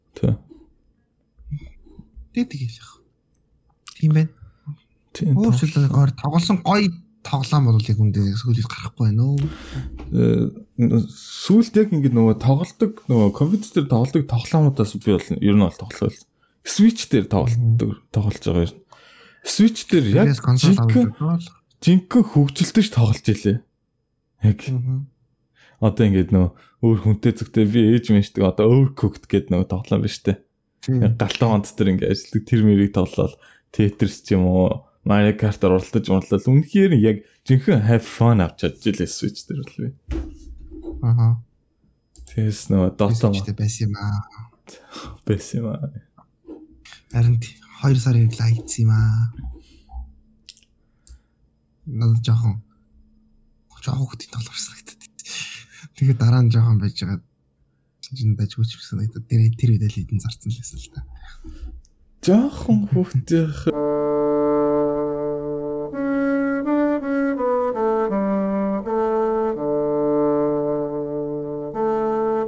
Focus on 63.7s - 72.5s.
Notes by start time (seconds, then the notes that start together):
63.70 D3
65.91 C#4
66.64 D4
67.00 C#4
67.36 B3
67.73 A3
68.08 G3
68.84 A3
69.55 D3
71.73 A3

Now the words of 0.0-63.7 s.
Тэ. Тэг тэгэл яах. Тийм байна. Тийм. Өөрчлөлт ор тоглосон гоё тоглоом бол яг үндэ сүүлд гарахгүй байна уу? Сүүлд яг ингэ нөгөө тоглолдог нөгөө компьютер дээр тоглолдог тоглоомудаас би бол ер нь бол тоглол. Switch дээр тоглолдог тоглож байгаа юм. Switch дээр яг жинхэнэ хөгжилтөж тоглож илээ. Яг одоо ингээд нөгөө өөр хүнтэй зүгтээ би ээж мэншдэг одоо overcooked гэдэг нөгөө тоглоом биш үү? Галтаа онц төр ингээд ажилладаг тэр мэрийг тоглоод Tetris ч юм уу Mario Kart оролдож унтлал үнэхээр яг жинхэнэ have fun авч чадж илээ Switch дээр бол би. Аха. Тэс нөгөө Dota байсан юм аа. Байсан юм аа. Харин 2 сарын лайц юм аа. Над жоохон жоохон хөтөй тоглоорсон Тэгээ дараа нь жоохон байж байгаа чинь байж хүч санагдаад тэр тэр үед л хідэн зарцсан лээсэн л та. Жоохон хүүхдийнх